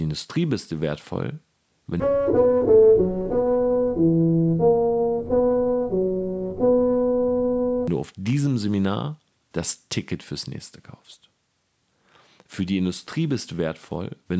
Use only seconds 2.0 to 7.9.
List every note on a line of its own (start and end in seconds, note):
2.00 2.31 C#4
2.33 2.66 B3
2.66 2.97 A3
2.97 3.30 F#3
3.30 3.95 B3
3.95 4.59 E3
4.59 5.24 A#3
5.29 5.90 B3
5.90 6.55 F#3
6.59 7.88 B3